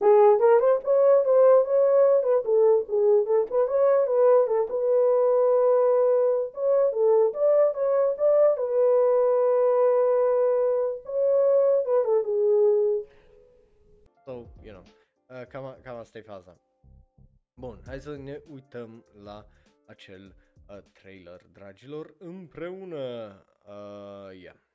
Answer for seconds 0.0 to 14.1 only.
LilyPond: \new Staff \with { instrumentName = "horn" } { \time 4/4 \tempo 4 = 147 gis'4 ais'8 c''8 cis''4 c''4 | cis''4. b'8 a'4 gis'4 | a'8 b'8 cis''4 b'4 a'8 b'8~ | b'1 |
cis''4 a'4 d''4 cis''4 | d''4 b'2.~ | b'2. cis''4~ | cis''4 b'8 a'8 gis'2 | }